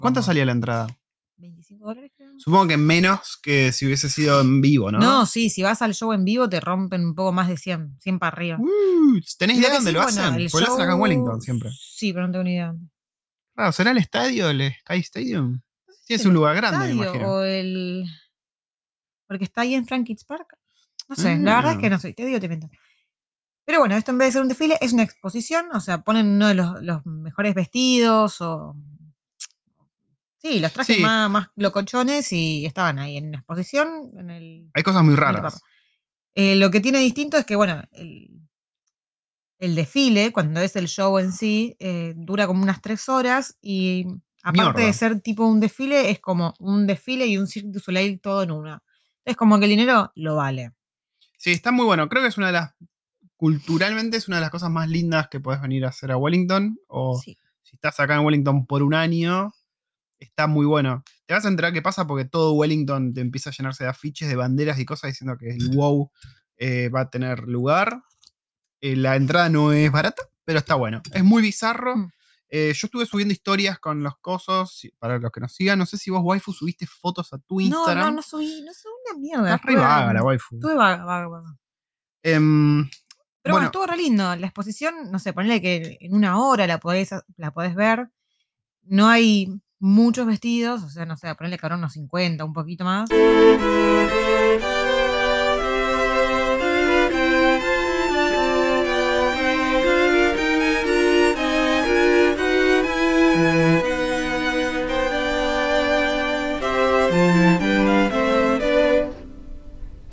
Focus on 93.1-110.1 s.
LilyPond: <<
  \new Staff \with { instrumentName = "violin" } { \time 4/4 \tempo 4 = 120 a'4 e''2 g''4~ | g''4 e''2 f''4 | g''4 a''2~ a''8 g''8~ | g''4. f''4 g''8 gis''8 ais''8~ |
ais''8 gis''2 fis''4 gis''8~ | gis''4. fis''2 g''8~ | g''2. e''4 | a''4 g''8 f''8 e''4 d''4 | }
  \new Staff \with { instrumentName = "violin" } { \time 4/4 e'4 b'4 c''4 d''8 c''8 | d''4 c''2~ c''8 b'8 | c''2 d''2~ | d''8 c''4. ais'2~ |
ais'8 dis''4 ais'4 b'4.~ | b'2.~ b'8 c''8 | d''2. c''4~ | c''4 b'4 c''4 b'4 | }
  \new Staff \with { instrumentName = "viola" } { \time 4/4 c'4 e'4 a'4 g'4~ | g'2. f'4 | e'4 f'2.~ | f'8 dis'4 f'4 dis'4 f'8~ |
f'8 dis'4 f'4 fis'4 e'8~ | e'4. dis'2~ dis'8 | d'2. g'4 | f'8 e'8 d'4 c'4 d'4 | }
  \new Staff \with { instrumentName = "cello" } { \time 4/4 a4 gis4 a4 b4~ | b4 c'2 d'4 | c'4 f'8 e'8 d'8 c'4 b8~ | b8 c'4 d'4 dis'4 d'8~ |
d'8 c'4 d'4 dis'4 e'8~ | e'8 e4 b2~ b8~ | b2. c'4 | f4 g4 a4 b4 | }
>>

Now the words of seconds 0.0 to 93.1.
¿Cuánto salía la entrada? 25 dólares, creo. Supongo que menos que si hubiese sido en vivo, ¿no? ¿no? sí, si vas al show en vivo te rompen un poco más de 100, 100 para arriba. Uh, ¿Tenés idea que dónde sí, lo bueno, hacen? Porque lo hacen acá en show- Wellington siempre. Sí, pero no tengo ni idea. dónde. ¿Será el estadio, el Sky Stadium? Sí, es un lugar grande, me imagino. O el. Porque está ahí en Frankie's Park. No sé, la verdad es que Ah. no sé, te digo, te miento. Pero bueno, esto en vez de ser un desfile, es una exposición, o sea, ponen uno de los, los mejores vestidos o. Sí, los trajes Sí. más, más locochones y estaban ahí en una exposición. En el, Hay cosas muy raras. Eh, lo que tiene distinto es que, bueno, el, el desfile, cuando es el show en sí, eh, dura como unas tres horas y aparte de ser tipo un desfile, es como un desfile y un Cirque du Soleil todo en uno. Es como que el dinero lo vale. Sí, está muy bueno. Creo que es una de las. Culturalmente es una de las cosas más lindas que puedes venir a hacer a Wellington. O Sí. si estás acá en Wellington por un año, está muy bueno. Te vas a enterar qué pasa porque todo Wellington te empieza a llenarse de afiches, de banderas y cosas diciendo que el WoW eh, va a tener lugar. Eh, la entrada no es barata, pero está bueno. Es muy bizarro. Mm. Eh, yo estuve subiendo historias con los cosos, para los que nos sigan. No sé si vos, waifu, subiste fotos a tu No, Instagram. no, no subí, no subí una mierda. Estás re vaga la waifu. Estuve vaga, vaga, vaga. Em, Pero bueno, Bueno. estuvo re lindo. La exposición, no sé, ponle que en una hora la podés, la podés ver. No hay muchos vestidos, o sea, no sé, que habrá unos 50, un poquito más.